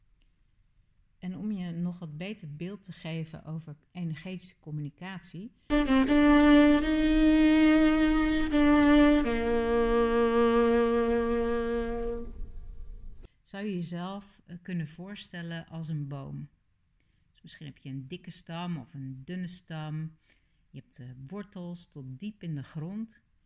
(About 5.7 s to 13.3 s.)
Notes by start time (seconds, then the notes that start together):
5.70 D4
5.86 C4
6.08 D4
6.81 D#4
8.51 D4
9.24 A#3